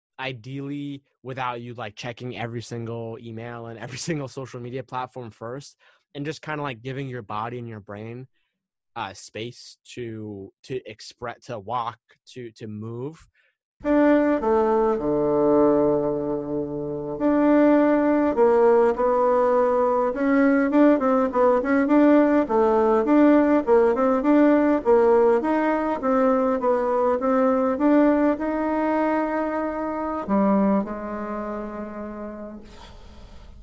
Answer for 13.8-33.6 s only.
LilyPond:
\new Staff \with { instrumentName = "bassoon" } { \time 4/4 \tempo 4 = 102 d'4 a4 d2~ | d4.~ d16 d'2 ais16~ | ais8. b2 cis'4 d'16~ | d'16 c'8 b8 cis'8 d'4 a4 d'16~ |
d'8. ais8 c'8 d'4 ais4 dis'16~ | dis'8. c'4 b4 c'4 d'16~ | d'8. dis'2.~ dis'16 | g4 gis2. | }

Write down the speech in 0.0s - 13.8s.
ideally without you like checking every single email and every single social media platform first and just kind of like giving your body and your brain uh space to to express to walk to to move